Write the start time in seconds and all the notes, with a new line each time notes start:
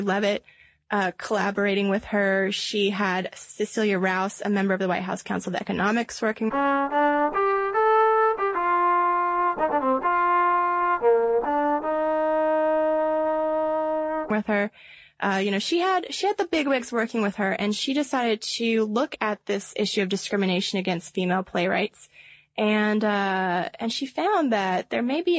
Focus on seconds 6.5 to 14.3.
6.51 C#4
6.91 D4
7.33 G4
7.73 A4
8.38 G4
8.54 F4
9.59 D#4
9.71 D4
9.80 C4
10.02 F4
11.00 A#3
11.44 D4
11.82 D#4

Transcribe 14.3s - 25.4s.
with her. Uh, you know, she had she had the bigwigs working with her, and she decided to look at this issue of discrimination against female playwrights, and uh, and she found that there may be